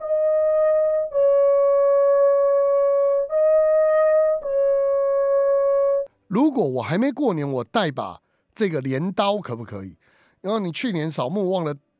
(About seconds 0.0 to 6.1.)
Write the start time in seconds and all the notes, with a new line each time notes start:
0.00 D#5
1.11 C#5
3.29 D#5
4.42 C#5